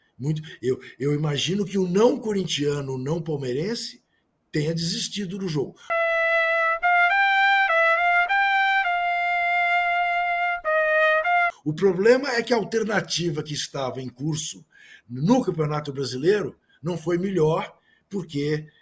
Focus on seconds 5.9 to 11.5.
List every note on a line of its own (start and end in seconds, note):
5.90 6.78 E5
6.82 7.10 F5
7.10 7.68 G5
7.68 7.96 E5
7.96 8.26 F5
8.28 8.84 G5
8.84 10.60 F5
10.64 11.23 D#5
11.23 11.50 F5